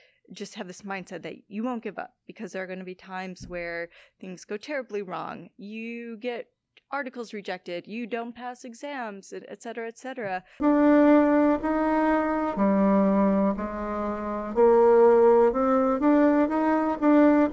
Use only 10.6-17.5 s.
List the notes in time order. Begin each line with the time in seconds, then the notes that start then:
10.60 D4
11.61 D#4
12.56 G3
13.56 G#3
14.54 A#3
15.52 C4
16.00 D4
16.48 D#4
17.00 D4